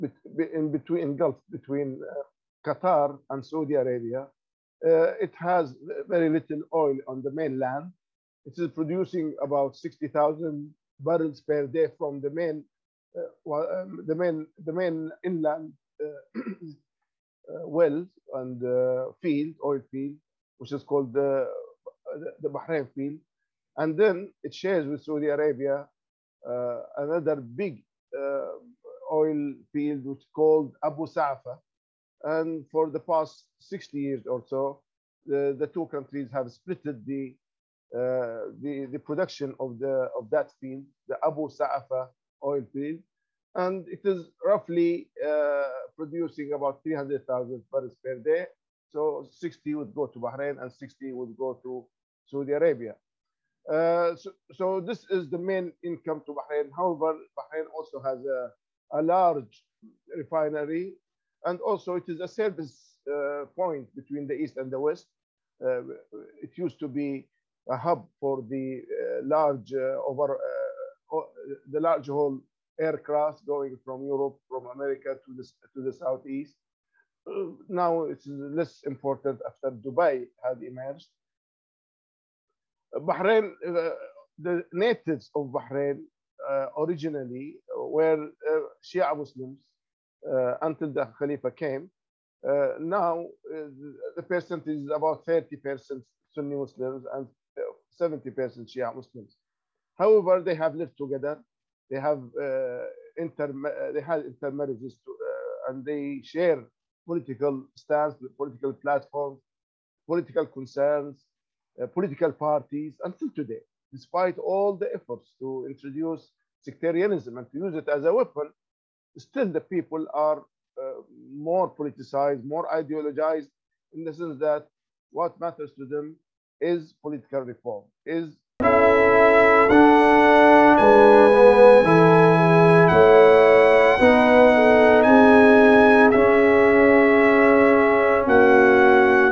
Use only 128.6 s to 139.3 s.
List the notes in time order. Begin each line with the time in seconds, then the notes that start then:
128.60 C#4 E4 A4 E5
129.69 D4 F#5
130.77 G#3 B4 G#5
131.32 B3
131.83 E3 E4 A4
132.37 G#4
132.87 A3 C#5 F#5
133.98 B3 D#4 B4
134.54 A4
135.02 C4 G#4 G#5
136.11 C#4 E5
138.27 A#3 F#4 F#5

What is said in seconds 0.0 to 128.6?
in between Gulf between uh, Qatar and Saudi Arabia. Uh, it has very little oil on the mainland. It is producing about 60,000 barrels per day from the main uh, um, the main the main inland uh, uh, wells and field oil field, which is called the the Bahrain field, and then it shares with Saudi Arabia another big oil field which is called Abu Sa'fa. And for the past 60 years or so, the, the two countries have split the, the, the production of, the, of that field, the Abu Sa'afa oil field, and it is roughly uh, producing about 300,000 barrels per day. So 60 would go to Bahrain and 60 would go to Saudi Arabia. Uh, so, so, this is the main income to Bahrain. However, Bahrain also has a, a large refinery and also it is a service uh, point between the east and the west. Uh, it used to be a hub for the uh, large uh, over the large haul aircraft going from Europe, from America to the, to the southeast. Uh, now it's less important after Dubai had emerged. Bahrain, uh, the natives of Bahrain uh, originally were uh, Shia Muslims, uh, until the Khalifa came. Uh, now, uh, the percentage is about 30% Sunni Muslims and 70% Shia Muslims. However, they have lived together. They have inter they had intermarriages to, and they share political stance, political platforms, political concerns, uh, political parties until today, despite all the efforts to introduce sectarianism and to use it as a weapon, still the people are uh, more politicized, more ideologized in the sense that what matters to them is political reform, is